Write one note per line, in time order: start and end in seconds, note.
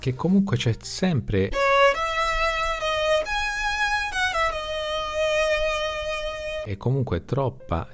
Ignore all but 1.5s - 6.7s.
1.53 1.94 C#5
1.94 2.80 E5
2.80 3.23 D#5
3.25 4.12 G#5
4.12 4.33 F#5
4.33 4.51 E5
4.51 6.65 D#5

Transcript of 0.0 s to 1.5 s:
Che comunque c'è sempre